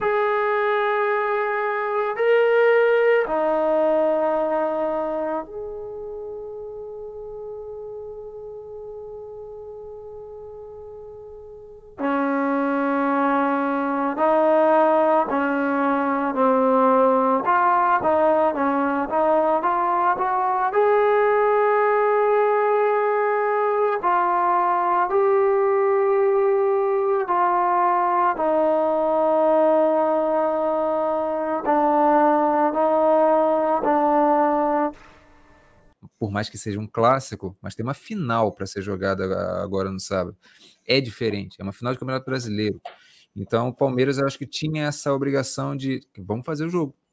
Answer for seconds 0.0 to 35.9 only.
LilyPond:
\new Staff \with { instrumentName = "trombone" } { \time 4/4 \tempo 4 = 55 gis'2 ais'4 dis'4~ | dis'4 gis'2.~ | gis'2. cis'4~ | cis'4 dis'4 cis'4 c'4 |
f'8 dis'8 cis'8 dis'8 f'8 fis'8 gis'4~ | gis'2 f'4 g'4~ | g'4 f'4 dis'2~ | dis'4 d'4 dis'4 d'4 | }